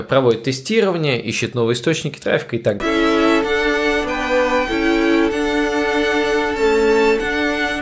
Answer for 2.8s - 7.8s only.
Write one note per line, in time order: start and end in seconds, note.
2.80 3.44 C#4
2.80 3.43 E4
2.80 4.06 A4
2.80 3.42 E5
3.43 4.68 D4
3.43 4.03 D4
3.43 4.06 F#5
4.03 4.66 B3
4.03 4.68 B4
4.03 5.30 G5
4.68 5.31 C#4
4.68 5.31 E4
4.68 7.81 A4
5.30 6.54 D4
5.30 6.57 D4
5.30 6.55 F#5
6.54 7.20 A3
6.54 7.17 C#4
6.54 7.18 A5
7.19 7.81 D4
7.19 7.81 F#5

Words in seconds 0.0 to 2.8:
проводит тестирование, ищет новые источники трафика и так